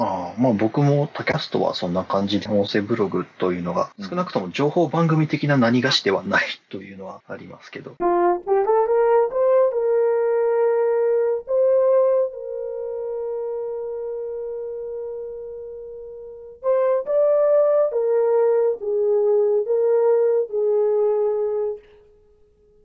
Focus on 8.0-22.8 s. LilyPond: \new Staff \with { instrumentName = "horn" } { \time 4/4 \tempo 4 = 139 f'4 g'8 a'8 ais'4 c''4 | ais'1 | c''2 ais'2~ | ais'1~ |
ais'1 | c''4 d''2 ais'4~ | ais'4 gis'2 ais'4~ | ais'4 gis'2. | }